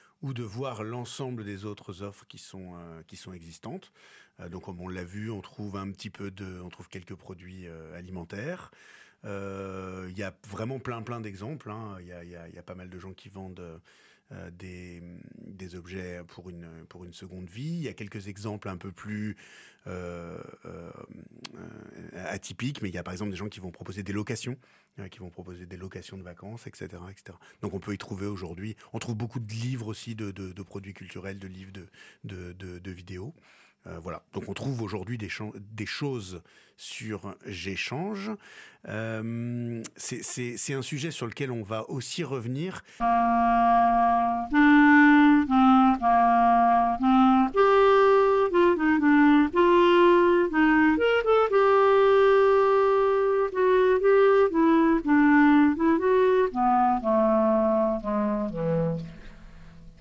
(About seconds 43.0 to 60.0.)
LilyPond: \new Staff \with { instrumentName = "clarinet" } { \time 4/4 \tempo 4 = 120 ais2. d'4~ | d'4 c'4 ais2 | c'4 g'2 f'8 dis'8 | d'4 f'2 dis'4 |
ais'8 a'8 g'2.~ | g'4 fis'4 g'4 e'4 | d'4. e'8 fis'4 b4 | a2 gis4 e4 | }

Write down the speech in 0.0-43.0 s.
ou de voir l'ensemble des autres offres qui sont euh, qui sont existantes. Euh, donc, comme on l'a vu, on trouve un petit peu de, on trouve quelques produits alimentaires. Il y a vraiment plein plein d'exemples. Hein. Il y, a, y, y, a, pas mal de gens qui vendent des, des, objets pour une, pour une seconde vie. Il y a quelques exemples un peu plus euh, euh, atypiques, mais il y a par exemple des gens qui vont proposer des locations, qui vont proposer des locations de vacances, etc. etc. Donc on peut y trouver aujourd'hui, on trouve beaucoup de livres aussi de, de, de produits culturels, de livres de, de, de vidéos. Euh, voilà. Donc on trouve aujourd'hui des, choses sur J'échange. Euh, c'est un sujet sur lequel on va aussi revenir